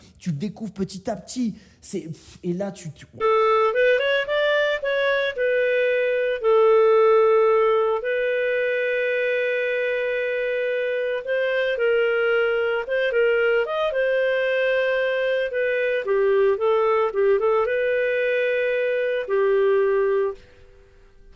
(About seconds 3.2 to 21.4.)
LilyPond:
\new Staff \with { instrumentName = "clarinet" } { \time 4/4 \tempo 4 = 112 a'4 b'8 cis''8 d''4 cis''4 | b'2 a'2~ | a'4 b'2.~ | b'2. c''4 |
ais'2 c''8 ais'4 dis''8 | c''2. b'4 | g'4 a'4 g'8 a'8 b'4~ | b'2 g'2 | }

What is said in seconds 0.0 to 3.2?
Tu découvres petit à petit. C'est et là, tu, tu,